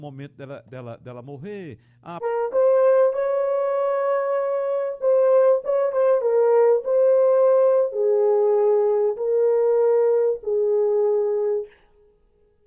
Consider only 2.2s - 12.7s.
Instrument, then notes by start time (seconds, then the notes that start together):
horn
2.20 A#4
2.52 C5
3.13 C#5
5.00 C5
5.64 C#5
5.92 C5
6.21 A#4
6.84 C5
7.92 G#4
9.16 A#4
10.42 G#4